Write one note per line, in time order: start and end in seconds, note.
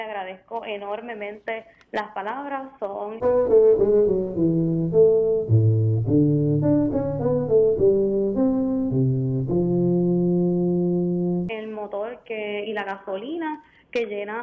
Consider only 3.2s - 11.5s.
3.21 3.48 B3
3.48 3.77 A3
3.78 4.07 G#3
4.07 4.35 F#3
4.35 4.92 E3
4.92 5.48 A3
5.48 6.05 A2
6.07 6.62 D3
6.62 6.90 D4
6.92 7.19 C#4
7.19 7.48 B3
7.48 7.76 A3
7.78 8.35 G3
8.35 8.91 C4
8.91 9.48 C3
9.48 11.48 F3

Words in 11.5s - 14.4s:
el motor que y la gasolina que llena